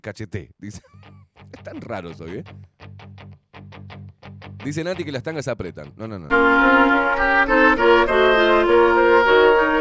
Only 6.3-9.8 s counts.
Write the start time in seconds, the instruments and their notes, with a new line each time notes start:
6.30 bassoon A#3, clarinet C#4, oboe F4, flute A#4
6.60 bassoon C4
6.90 bassoon C#4
7.17 oboe G4
7.46 bassoon C4, clarinet D#4, oboe A4, flute C5
7.76 bassoon A#3, clarinet F4, oboe A#4, flute C#5
8.06 bassoon A3, clarinet F#4, oboe C5, flute D#5
8.35 clarinet F4
8.65 bassoon A#3, oboe A#4, flute C#5
8.95 flute C5
9.24 bassoon D#3, clarinet F#4, flute C#5
9.54 clarinet D#4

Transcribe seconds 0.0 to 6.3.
cacheté. Dice, están raros hoy, ¿eh? Dice Nati que las tangas apretan. No, no, no,